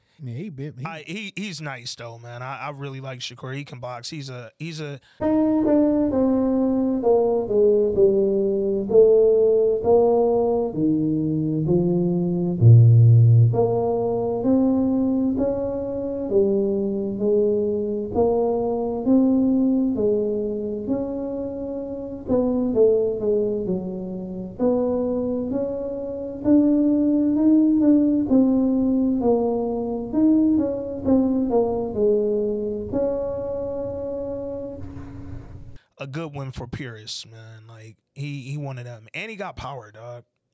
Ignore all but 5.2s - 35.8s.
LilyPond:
\new Staff \with { instrumentName = "tuba" } { \time 4/4 \tempo 4 = 65 dis'8 d'8 c'4 ais8 gis8 g4 | a4 ais4 dis4 f4 | ais,4 ais4 c'4 cis'4 | g4 gis4 ais4 c'4 |
gis4 cis'4. b8 a8 gis8 | fis4 b4 cis'4 d'4 | dis'8 d'8 c'4 ais4 dis'8 cis'8 | c'8 ais8 gis4 cis'2 | }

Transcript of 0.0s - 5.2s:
yeah, he been he, I, he he's nice though, man. I, I really like Shakur. He can box. He's a he's a,